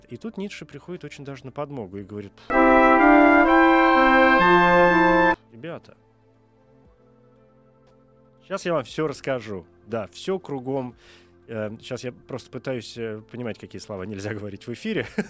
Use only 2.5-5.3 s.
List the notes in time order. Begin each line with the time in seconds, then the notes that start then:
2.50 C4 E4 G4 E5
2.99 D4 F5
3.44 E4 C5 G5
3.94 C4
4.38 F3 F4 A5
4.87 E4